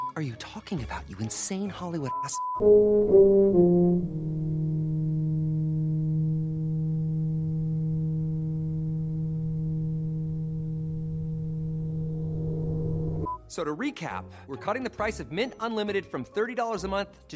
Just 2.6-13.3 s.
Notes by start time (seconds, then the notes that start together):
2.60 G#3
3.10 G3
3.52 F3
3.97 D#3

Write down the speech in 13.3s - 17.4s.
So to recap, we're cutting the price of Mint Unlimited from $30 a month to